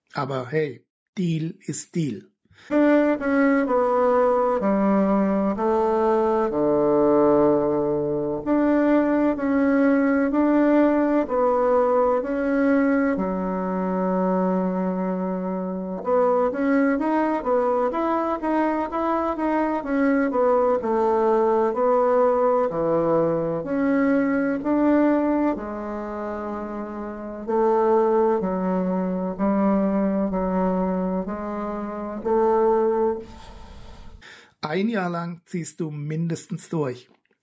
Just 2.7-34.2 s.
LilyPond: \new Staff \with { instrumentName = "bassoon" } { \time 4/4 \tempo 4 = 63 d'8 cis'8 b4 g4 a4 | d2 d'4 cis'4 | d'4 b4 cis'4 fis4~ | fis2 b8 cis'8 dis'8 b8 |
e'8 dis'8 e'8 dis'8 cis'8 b8 a4 | b4 e4 cis'4 d'4 | gis2 a4 fis4 | g4 fis4 gis4 a4 | }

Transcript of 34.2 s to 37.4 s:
Ein Jahr lang ziehst du mindestens durch.